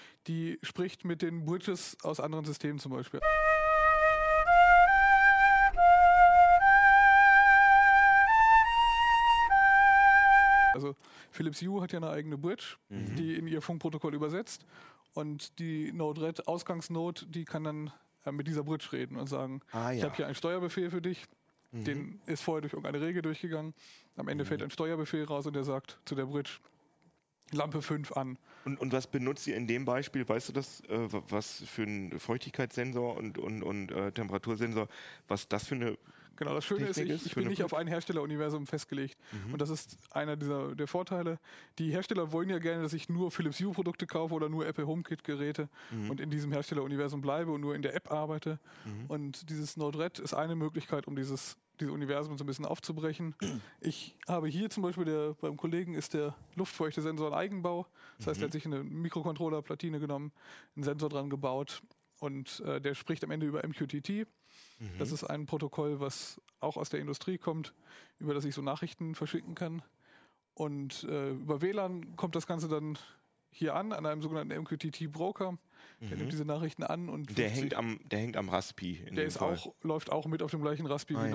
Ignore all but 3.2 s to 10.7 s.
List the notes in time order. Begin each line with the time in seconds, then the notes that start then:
3.21 D#5
4.45 F5
4.86 G5
5.76 F5
6.59 G5
8.26 A5
8.64 A#5
9.48 G5